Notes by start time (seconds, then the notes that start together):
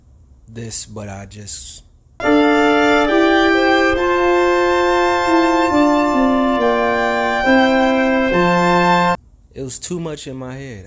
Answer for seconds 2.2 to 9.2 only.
2.20 D4 A4 D5 F5
3.07 E4 G4 G5
3.54 C5
3.95 F4 A5
5.26 E4
5.70 D4 D5
6.13 C4
6.56 A#3 G5
7.44 C4 E4 C5
8.31 F3 F4 A5